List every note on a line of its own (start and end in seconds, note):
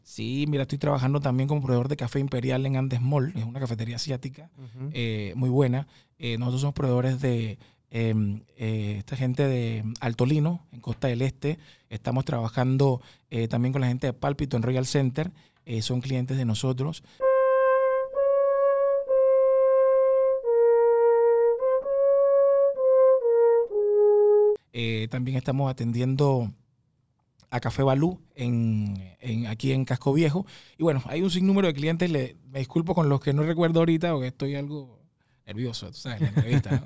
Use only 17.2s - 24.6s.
17.20 18.11 C5
18.13 19.05 C#5
19.07 20.43 C5
20.43 21.58 A#4
21.58 21.82 C5
21.82 22.74 C#5
22.75 23.20 C5
23.20 23.66 A#4
23.70 24.56 G#4